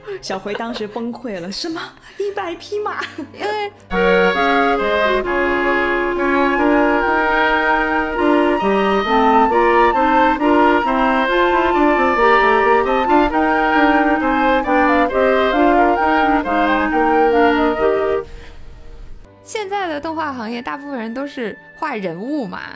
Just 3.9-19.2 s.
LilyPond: <<
  \new Staff \with { instrumentName = "flute" } { \time 4/4 \tempo 4 = 134 fis''4 f''4 dis''4 cis''4~ | cis''4 gis''2 g''4~ | g''4. ais''2 a''8~ | a''8 ais''4 a''4 ais''4.~ |
ais''8 a''2 ais''4. | a''4 g''2 gis''4 | g''8 f''8 dis''4 f''4 g''4 | f''8 g''16 gis''16 g''4 f''8 dis''4. | }
  \new Staff \with { instrumentName = "oboe" } { \time 4/4 cis''2 c''4 gis'4~ | gis'4 cis''4 ais'2~ | ais'2~ ais'8 dis''4.~ | dis''8 d''4 c''4 ais'4 c''8~ |
c''4. d''2~ d''8 | dis''8 f''8 ais'2 c''4 | d''4 c''4. ais'4. | c''4 ais'2. | }
  \new Staff \with { instrumentName = "clarinet" } { \time 4/4 ais'4 gis'4. fis'8 f'4~ | f'2.~ f'8 dis'8~ | dis'4. f'4 g'4 c'8~ | c'8 f'4 dis'4 f'4 c'8~ |
c'8 f'2 g'4.~ | g'8 f'8 dis'2. | d'4 g'4 f'4 dis'8 d'8 | dis'2 d'4 g'4 | }
  \new Staff \with { instrumentName = "bassoon" } { \time 4/4 fis4 cis'4 gis4 cis4~ | cis4 cis'4 d'4 dis'4~ | dis'4. d'4 g4 a8~ | a8 ais4 c'4 d'4 e'8~ |
e'8 f'8 e'8 d'8 c'8 ais8 a8 ais8 | c'8 d'8 dis'4 d'4 c'4 | b4 c'4 d'4 dis'4 | gis4 ais2 dis4 | }
>>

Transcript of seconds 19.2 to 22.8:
现在的动画行业，大部分人都是画人物嘛，